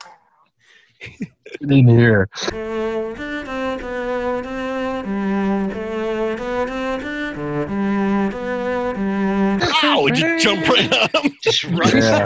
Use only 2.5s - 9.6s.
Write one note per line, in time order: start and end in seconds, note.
2.51 3.16 A3
3.17 3.46 D4
3.46 3.78 C4
3.81 4.44 B3
4.44 5.04 C4
5.04 5.69 G3
5.73 6.38 A3
6.38 6.68 B3
6.68 7.00 C4
7.02 7.34 D4
7.35 7.67 D3
7.67 8.31 G3
8.31 8.95 B3
8.95 9.59 G3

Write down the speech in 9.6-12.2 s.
Ow, it just jump right on him. Just runs Yeah.